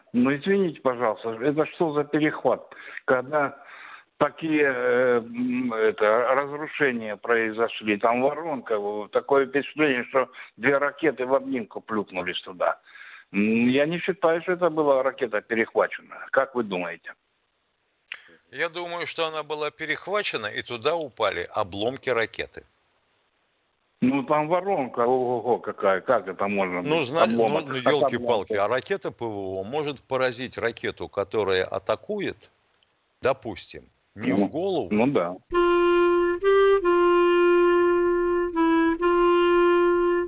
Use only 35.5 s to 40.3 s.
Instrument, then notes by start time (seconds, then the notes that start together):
clarinet
35.51 F4
36.41 G4
36.81 F4
38.52 E4
38.99 F4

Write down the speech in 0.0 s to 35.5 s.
Ну, извините, пожалуйста, это что за перехват? Когда такие э, это, разрушения произошли. Там воронка, такое впечатление, что две ракеты в обнимку плюхнулись туда. Я не считаю, что это была ракета перехвачена. Как вы думаете? Я думаю, что она была перехвачена, и туда упали обломки ракеты. Ну, там воронка, ого-го, какая, как это можно? Ну, зна... ну, елки-палки, а ракета ПВО может поразить ракету, которая атакует, допустим, не ну, в голову, ну, да.